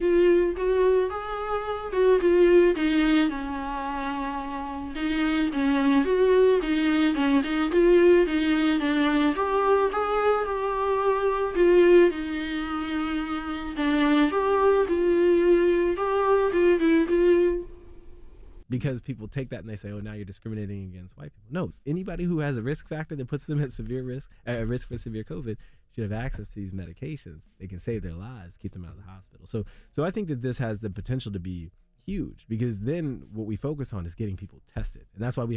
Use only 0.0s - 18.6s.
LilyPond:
\new Staff \with { instrumentName = "viola" } { \time 4/4 \tempo 4 = 109 f'4 fis'4 gis'4. fis'8 | f'4 dis'4 cis'2~ | cis'4 dis'4 cis'4 fis'4 | dis'4 cis'8 dis'8 f'4 dis'4 |
d'4 g'4 gis'4 g'4~ | g'4 f'4 dis'2~ | dis'4 d'4 g'4 f'4~ | f'4 g'4 f'8 e'8 f'4 | }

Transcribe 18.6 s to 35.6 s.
Because people take that and they say, "Oh, now you're discriminating against white people." No, anybody who has a risk factor that puts them at severe risk, at risk for severe COVID, should have access to these medications. They can save their lives, keep them out of the hospital. So, so I think that this has the potential to be huge because then what we focus on is getting people tested, and that's why we